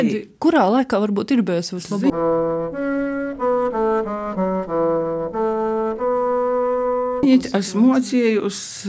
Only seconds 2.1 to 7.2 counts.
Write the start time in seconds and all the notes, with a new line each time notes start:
2.10 E3
2.71 C#4
3.38 B3
3.71 A3
4.04 G#3
4.35 F#3
4.66 E3
5.32 A3
5.97 B3